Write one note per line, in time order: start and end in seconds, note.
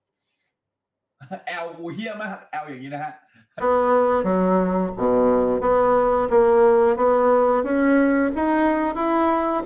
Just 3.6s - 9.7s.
3.60 4.23 B3
4.23 4.91 F#3
4.97 5.60 B2
5.60 6.28 B3
6.30 6.96 A#3
6.96 7.63 B3
7.63 8.30 C#4
8.35 8.95 D#4
8.95 9.62 E4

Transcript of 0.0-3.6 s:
แอลกูเฮี้ยมากแอลอย่างนี้นะฮะ